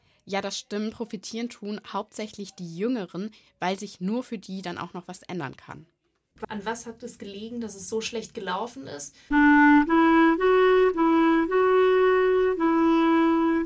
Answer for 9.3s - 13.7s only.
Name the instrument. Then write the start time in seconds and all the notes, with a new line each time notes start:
clarinet
9.30 D4
9.86 E4
10.37 F#4
10.94 E4
11.47 F#4
12.56 E4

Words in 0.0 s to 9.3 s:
Ja, das stimmt. Profitieren tun hauptsächlich die Jüngeren, weil sich nur für die dann auch noch was ändern kann. An was hat es gelegen, dass es so schlecht gelaufen ist?